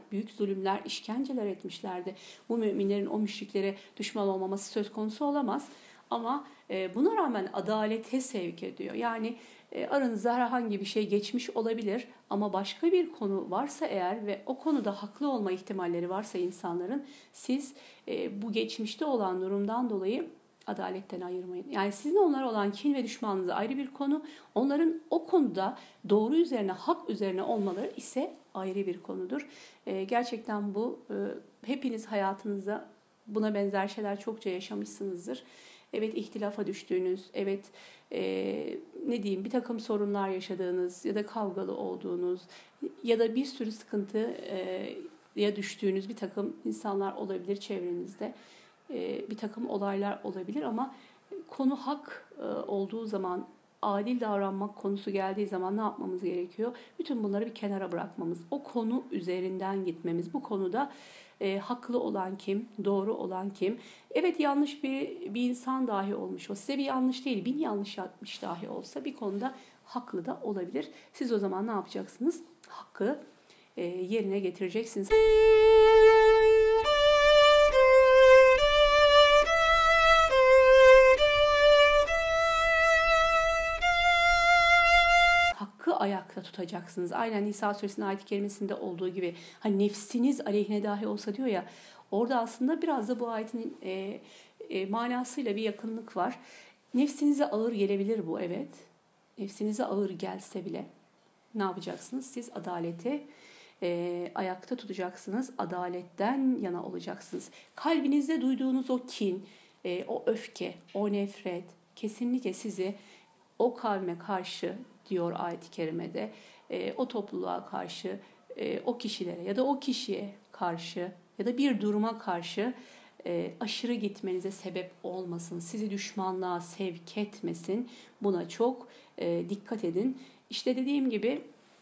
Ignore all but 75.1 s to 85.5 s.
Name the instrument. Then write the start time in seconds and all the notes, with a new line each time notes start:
violin
75.10 A4
76.84 D5
77.72 C5
78.57 D5
79.45 E5
80.30 C5
81.18 D5
82.07 E5
83.80 F5